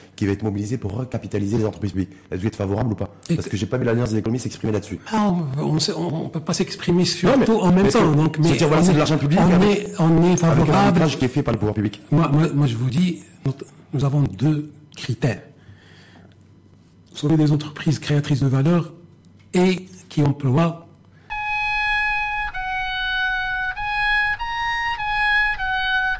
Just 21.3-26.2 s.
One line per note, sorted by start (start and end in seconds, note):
21.30 22.51 G#5
22.53 23.74 F#5
23.75 24.36 G#5
24.39 24.98 A#5
24.98 25.57 G#5
25.57 26.18 F#5